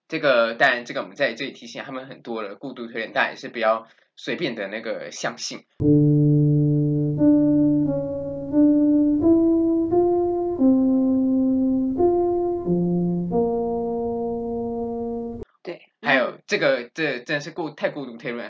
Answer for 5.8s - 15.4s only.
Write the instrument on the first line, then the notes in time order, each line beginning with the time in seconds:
tuba
5.80 D3
7.17 D4
7.85 C#4
8.51 D4
9.21 E4
9.91 F4
10.58 C4
11.98 F4
12.65 F3
13.30 A#3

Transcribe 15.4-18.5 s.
对，还有这个这真的是过太过度推论。